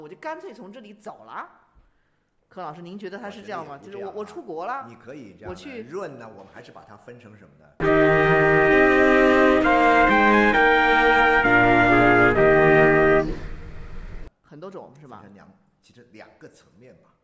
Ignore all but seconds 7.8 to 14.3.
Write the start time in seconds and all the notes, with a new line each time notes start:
7.80 D#3 D#4 G4 D#5
8.71 C4
9.61 A#3 C5 F5
10.09 G#3 G5
10.32 G#5
10.53 A#3 A#4 G5
11.43 A#2 D4 F5
11.91 G#4
12.34 D#3 A#3 G4 D#5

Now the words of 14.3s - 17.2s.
很多种是吧？分成两，其实两个层面吧。